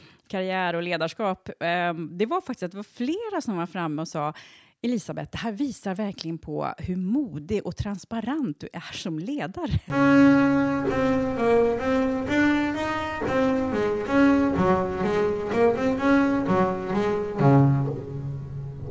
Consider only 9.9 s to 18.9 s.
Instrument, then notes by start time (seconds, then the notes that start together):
double bass
9.90 C#4
10.90 C4
11.37 A#3
11.79 C4
12.28 D4
12.74 D#4
13.27 C4
13.72 G#3
14.06 C#4
14.56 F#3
15.03 G#3
15.52 A#3
15.75 C4
15.98 C#4
16.47 F#3
16.93 G#3
17.39 C#3